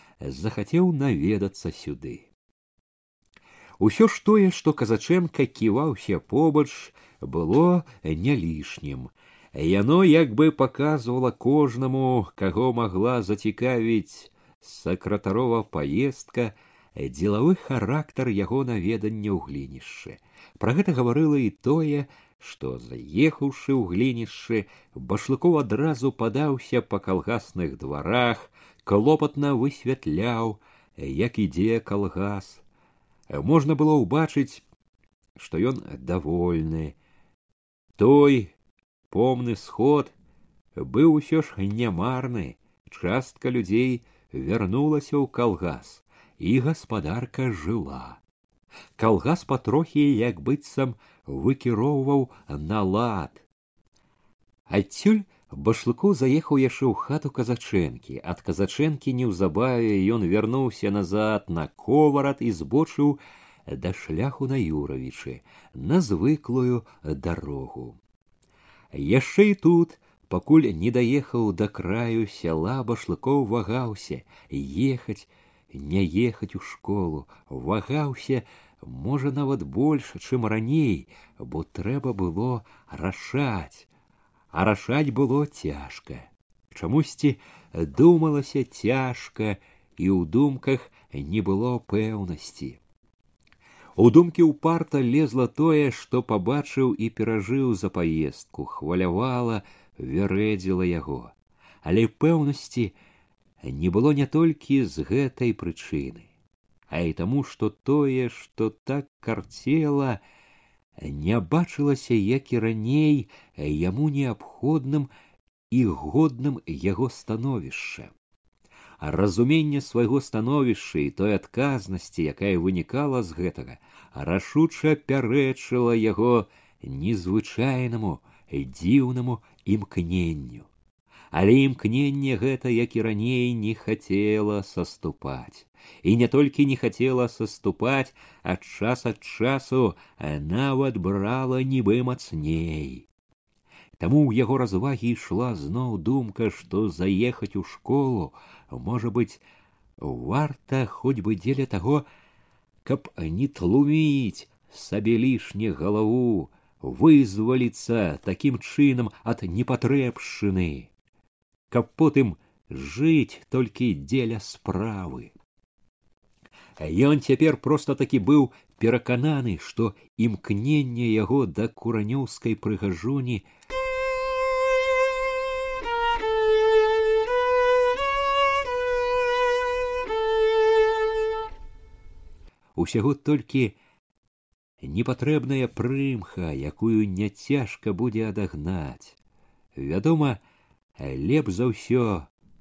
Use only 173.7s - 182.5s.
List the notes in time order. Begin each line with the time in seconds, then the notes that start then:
173.70 C5
175.83 A#4
176.21 A4
177.26 B4
177.96 C#5
178.65 B4
180.08 A4